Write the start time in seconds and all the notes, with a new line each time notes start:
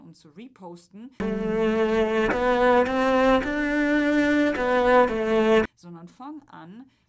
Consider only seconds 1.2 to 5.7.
1.20 A3
2.32 B3
2.86 C4
3.43 D4
4.56 B3
5.08 A3